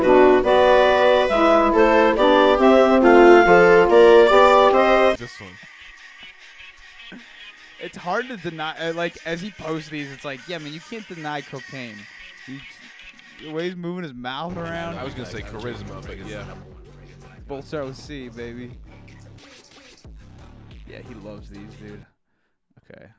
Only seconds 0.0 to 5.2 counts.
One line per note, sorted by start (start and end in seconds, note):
0.00 0.42 B2
0.00 0.43 D4
0.00 0.44 F#4
0.00 0.43 B4
0.42 1.28 B3
0.42 1.29 F#4
0.42 1.72 B4
0.42 1.28 D5
1.28 1.73 G#3
1.28 2.17 E4
1.28 1.71 E5
1.72 2.16 A3
1.72 2.15 A4
1.72 2.16 C5
2.16 2.58 B3
2.16 2.57 D4
2.16 3.01 G4
2.16 2.59 D5
2.57 3.42 C4
2.57 3.01 C4
2.57 3.02 E5
3.01 3.44 A3
3.01 3.44 F4
3.01 3.88 F5
3.42 3.88 F3
3.42 4.27 F4
3.42 3.89 A4
3.88 4.30 A#3
3.88 4.27 A#4
3.88 4.73 D5
4.27 4.71 B3
4.27 5.12 G4
4.27 4.69 D5
4.71 5.14 C4
4.71 5.15 C5
4.71 5.15 D#5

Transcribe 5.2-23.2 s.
this one. It's hard to deny. uh, Like as he posts these, it's like, yeah, man, you can't deny cocaine. He, the way he's moving his mouth around. I was gonna say charisma, but yeah. Both start with C, baby. Yeah, he loves these, dude. Okay,